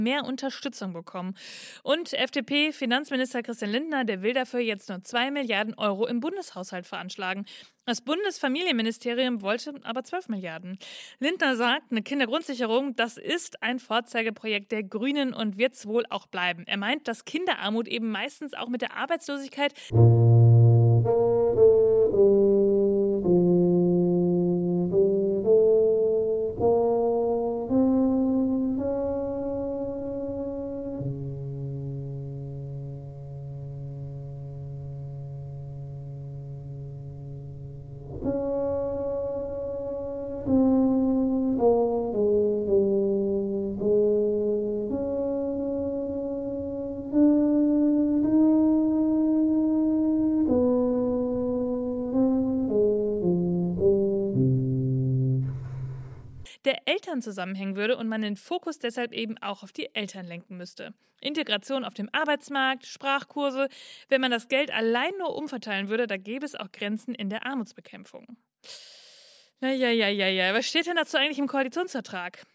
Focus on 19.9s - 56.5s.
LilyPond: \new Staff \with { instrumentName = "tuba" } { \time 4/4 \tempo 4 = 54 ais,4 ais8 a8 g4 f4~ | f8 g8 a4 ais4 c'4 | cis'2 cis2~ | cis1~ |
cis8 cis'2 c'4 ais8 | gis8 g4 gis4 cis'4.~ | cis'8 d'4 dis'2 b8~ | b4 c'8 gis8 f8 g8 c4 | }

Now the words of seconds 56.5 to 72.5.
der Eltern zusammenhängen würde und man den Fokus deshalb eben auch auf die Eltern lenken müsste. Integration auf dem Arbeitsmarkt, Sprachkurse, wenn man das Geld allein nur umverteilen würde, da gäbe es auch Grenzen in der Armutsbekämpfung. Ja, ja, ja, ja, ja. Was steht denn dazu eigentlich im Koalitionsvertrag?